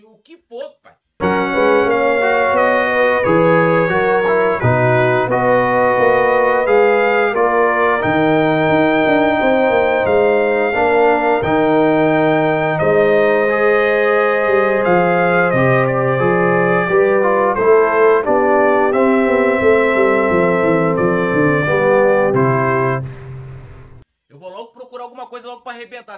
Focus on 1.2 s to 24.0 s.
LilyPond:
<<
  \new Staff \with { instrumentName = "trumpet" } { \time 4/4 \tempo 4 = 88 fis''4 f''4 dis''4 cis''4~ | cis''4 b'4 dis''2 | f''4 d''4 g''2~ | g''4 f''2 g''4~ |
g''4 dis''2. | f''4 dis''8 d''2~ d''8 | c''4 d''4 e''2~ | e''4 d''2 c''4 | }
  \new Staff \with { instrumentName = "horn" } { \time 4/4 ais'8 b'8 cis''4. b'4. | ais'4 fis'4 b'2~ | b'4 ais'2. | c''2 ais'2~ |
ais'4 c''2.~ | c''2. b'4 | a'4 g'2 a'4~ | a'2 g'2 | }
  \new Staff \with { instrumentName = "trombone" } { \time 4/4 cis'4. fis'4. gis'4 | fis'8 e'8 dis'4 fis'2 | gis'4 f'4 dis'2~ | dis'2 d'4 dis'4~ |
dis'2 gis'2~ | gis'4 g'4 gis'4 g'8 f'8 | e'4 d'4 c'2~ | c'2 b4 e'4 | }
  \new Staff \with { instrumentName = "tuba" } { \time 4/4 fis8 gis8 ais4 b4 e4 | fis4 b,4 b4 ais4 | gis4 ais4 dis4 dis'8 d'8 | c'8 ais8 gis4 ais4 dis4~ |
dis4 gis2~ gis8 g8 | f4 c4 f4 g4 | a4 b4 c'8 b8 a8 g8 | f8 e8 f8 d8 g4 c4 | }
>>